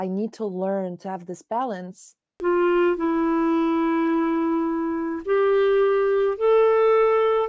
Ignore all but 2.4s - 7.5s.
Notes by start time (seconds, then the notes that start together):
2.40 F4
2.96 E4
5.25 G4
6.37 A4